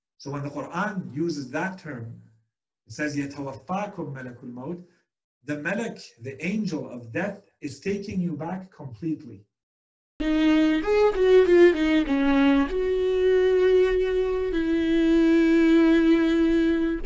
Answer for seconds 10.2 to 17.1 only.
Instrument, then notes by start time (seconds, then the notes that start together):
viola
10.20 D#4
10.82 G#4
11.15 F#4
11.46 F4
11.74 D#4
12.06 C#4
12.69 F#4
14.52 E4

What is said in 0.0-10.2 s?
So when the Quran uses that term, it says يَتَوَفَّاكُمْ مَلَكُ الْمَوْتِ The malak, the angel of death, is taking you back completely.